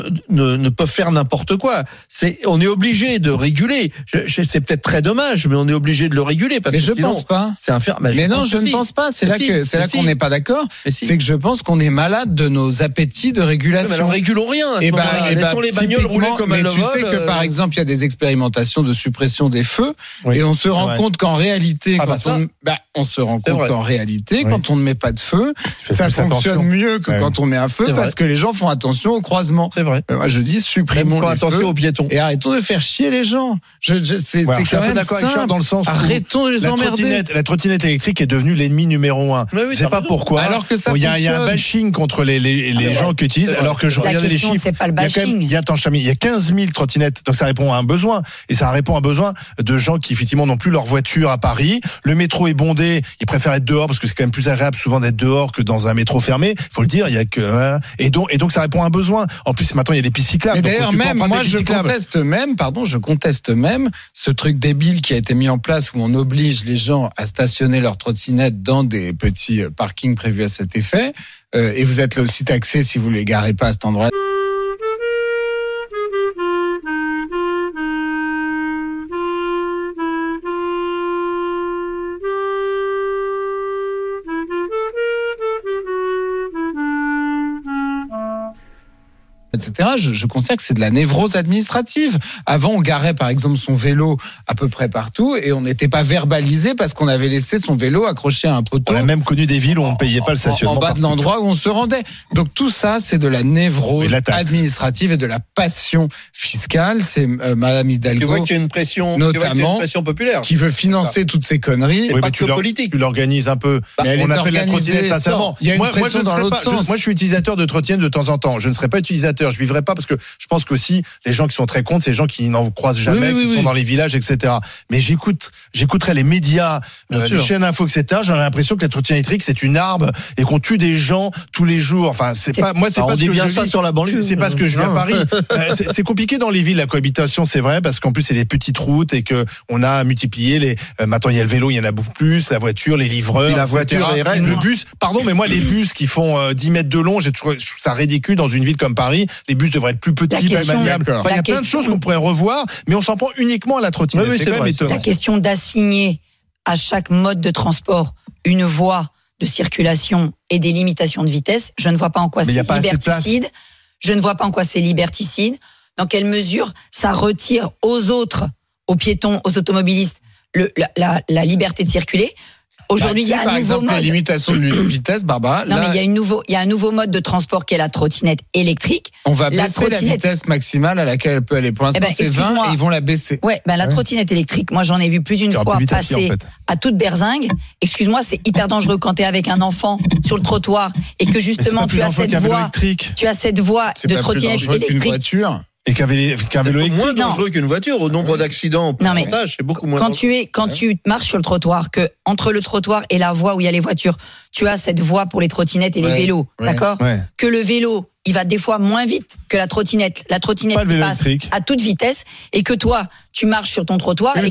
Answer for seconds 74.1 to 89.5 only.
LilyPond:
\new Staff \with { instrumentName = "clarinet" } { \time 4/4 \tempo 4 = 133 g'4. a'8 ais'2 | gis'8 g'8 f'4 dis'4 f'4 | dis'2. f'4~ | f'4 e'4 f'2~ |
f'2 g'2~ | g'2~ g'8 e'8 f'8 a'8 | ais'4 a'8 g'8 fis'4. e'8 | d'2 cis'4 a4 | }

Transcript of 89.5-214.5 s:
etc. Je, je considère que c'est de la névrose administrative. Avant, on garait par exemple son vélo à peu près partout et on n'était pas verbalisé parce qu'on avait laissé son vélo accroché à un poteau. On a même connu des villes où on ne payait pas le stationnement. En, bas de l'endroit où on se rendait. Donc tout ça, c'est de la névrose administrative et de la passion fiscale. C'est euh, Madame Hidalgo. Tu vois qu'il y a une pression, notamment, une pression populaire. Qui veut financer toutes ces conneries. Oui, pas que politique. Tu l'organises un peu. Bah, mais on a fait de la trottinette sincèrement. Il y a une moi, pression dans l'autre sens. Moi, je suis utilisateur de trottinette de temps en temps. Je ne serais pas utilisateur. Je vivrais pas parce que je pense qu'aussi les gens qui sont très contre, c'est les gens qui n'en croisent jamais, qui sont dans les villages, etc. Mais j'écoute, j'écouterai les médias, euh, les chaînes info, etc. J'ai l'impression que la trottinette électrique c'est une arme et qu'on tue des gens tous les jours. Enfin, c'est pas, moi, c'est pas ce que bien je ça sur la banlieue. C'est parce que je viens à Paris. Euh, c'est compliqué dans les villes la cohabitation, c'est vrai, parce qu'en plus c'est des petites routes et que on a multiplié les. Euh, maintenant il y a le vélo, il y en a beaucoup plus, la voiture, les livreurs, la voiture, le bus. Pardon, mais moi les bus qui font 10 mètres de long, j'ai toujours ça ridicule dans une ville comme Paris. Les bus devraient être plus petits, plus maniables. il y a plein de choses qu'on pourrait revoir, mais on s'en prend uniquement à la trottinette. La question d'assigner à chaque mode de transport une voie de circulation et des limitations de vitesse, je ne vois pas en quoi c'est liberticide. Je ne vois pas en quoi c'est liberticide. Dans quelle mesure ça retire aux autres, aux piétons, aux automobilistes, le, la, la liberté de circuler Aujourd'hui, bah, il y a un nouveau mode. La limitation de vitesse, Barbara. Non, mais il y a une nouveau, il y a un nouveau mode de transport qui est la trottinette électrique. On va baisser la vitesse maximale à laquelle elle peut aller. Pour l'instant, eh ben, c'est 20 et ils vont la baisser. Ouais, ben la trottinette électrique, moi j'en ai vu plus d'une fois passer à toute berzingue. Excuse-moi, c'est hyper dangereux quand tu es avec un enfant sur le trottoir et que justement tu as cette voie, tu as cette voie de trottinette électrique. Et qu'un vélo, vélo électrique. moins dangereux qu'une voiture. Au nombre d'accidents, c'est beaucoup moins. Quand tu es, quand tu marches sur le trottoir, que entre le trottoir et la voie où il y a les voitures, tu as cette voie pour les trottinettes et les vélos, d'accord Que le vélo, il va des fois moins vite que la trottinette. La trottinette passe à toute vitesse et que toi, tu marches sur ton trottoir et